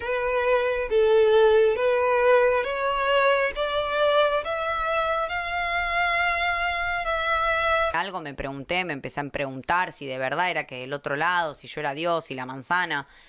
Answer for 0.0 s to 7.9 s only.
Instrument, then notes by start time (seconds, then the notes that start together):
violin
0.00 B4
0.89 A4
1.76 B4
2.64 C#5
3.55 D5
4.44 E5
5.28 F5
7.04 E5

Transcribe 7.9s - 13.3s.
algo, me pregunté, me empecé a preguntar si de verdad era que el otro lado, si yo era Dios, si la manzana.